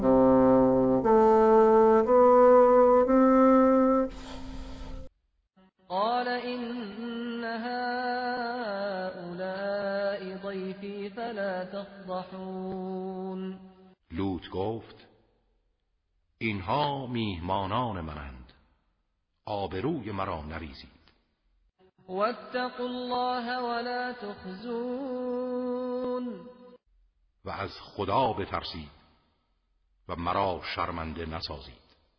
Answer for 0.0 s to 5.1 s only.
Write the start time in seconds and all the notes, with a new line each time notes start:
0.00 C3
1.02 A3
2.05 B3
3.05 C4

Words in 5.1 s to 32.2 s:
قال ان هؤلاء ضيفي فلا تفضحون. لوط گفت اینها میهمانان منند. آبروی مرا نریزید. واتقوا الله ولا تخزون. و از خدا بترسید و مرا شرمنده نسازید.